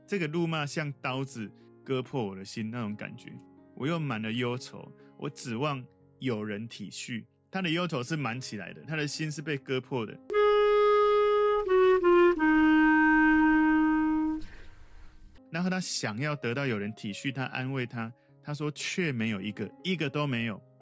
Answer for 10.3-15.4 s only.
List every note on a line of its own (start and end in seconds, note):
10.30 11.65 G#4
11.65 11.99 F#4
12.00 12.34 F4
12.36 14.38 D#4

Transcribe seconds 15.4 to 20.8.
然后他想要得到有人体恤他、安慰他，他说却没有一个，一个都没有。